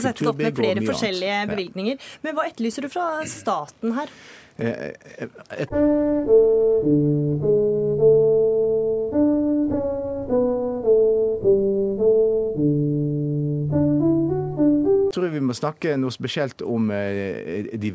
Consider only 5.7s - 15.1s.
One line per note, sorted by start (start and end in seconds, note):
5.71 6.26 D4
6.26 6.82 A3
6.82 7.39 D3
7.41 7.98 G#3
7.98 9.11 A3
9.11 9.68 D4
9.70 10.27 C#4
10.29 10.83 B3
10.83 11.40 A3
11.42 11.98 G3
11.98 12.55 A3
12.55 13.69 D3
13.72 14.00 D4
14.00 14.28 E4
14.28 14.56 F#4
14.56 14.84 D4
14.84 15.11 G4